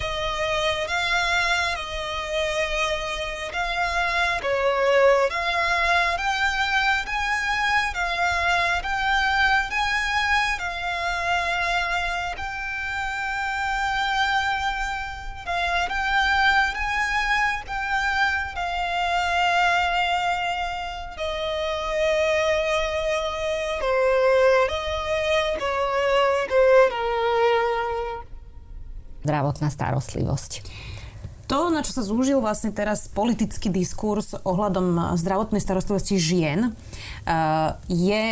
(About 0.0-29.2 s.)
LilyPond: \new Staff \with { instrumentName = "violin" } { \time 4/4 \tempo 4 = 68 dis''4 f''4 dis''2 | f''4 cis''4 f''4 g''4 | gis''4 f''4 g''4 gis''4 | f''2 g''2~ |
g''4. f''8 g''4 gis''4 | g''4 f''2. | dis''2. c''4 | dis''4 cis''4 c''8 ais'4. | }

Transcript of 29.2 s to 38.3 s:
zdravotná starostlivosť. To, na čo sa zúžil vlastne teraz politický diskurs ohľadom zdravotnej starostlivosti žien, eh, je